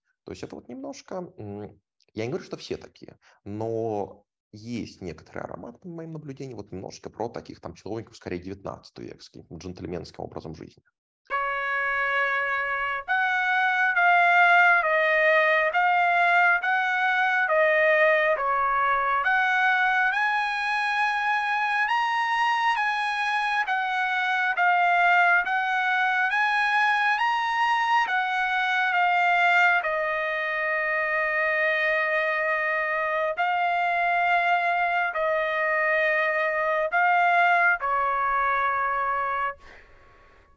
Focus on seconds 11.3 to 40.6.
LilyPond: \new Staff \with { instrumentName = "trumpet" } { \time 4/4 \tempo 4 = 68 cis''2 fis''4 f''4 | dis''4 f''4 fis''4 dis''4 | cis''4 fis''4 gis''2 | ais''4 gis''4 fis''4 f''4 |
fis''4 gis''4 ais''4 fis''4 | f''4 dis''2.~ | dis''4 f''2 dis''4~ | dis''4 f''4 cis''2 | }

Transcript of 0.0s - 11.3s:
То есть это вот немножко... Я не говорю, что все такие, но есть некоторый аромат, по моим наблюдениям, вот немножко про таких там чиновников, скорее, 19 века, с каким-то джентльменским образом жизни.